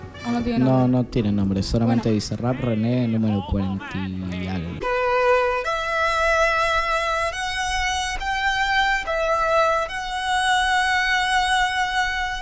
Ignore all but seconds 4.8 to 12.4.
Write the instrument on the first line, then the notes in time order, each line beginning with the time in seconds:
violin
4.82 B4
5.64 E5
7.32 F#5
8.20 G5
9.06 E5
9.88 F#5